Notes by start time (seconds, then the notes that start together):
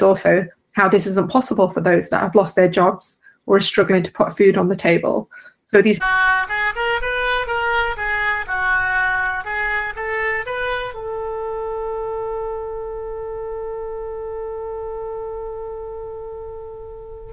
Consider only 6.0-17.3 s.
6.00 F#4
6.49 G#4
6.75 A#4
7.01 B4
7.46 A#4
7.96 G#4
8.47 F#4
9.44 G#4
9.96 A4
10.46 B4
10.93 A4